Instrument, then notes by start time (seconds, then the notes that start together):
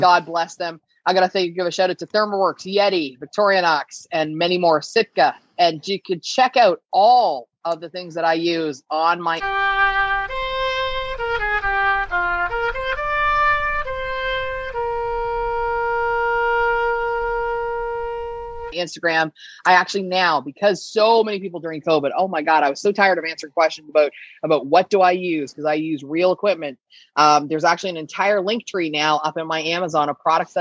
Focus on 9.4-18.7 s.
oboe
9.40 G4
10.28 C5
11.18 A#4
11.39 G#4
11.61 G4
12.10 F4
12.49 A#4
12.74 C5
12.96 D5
13.85 C5
14.73 A#4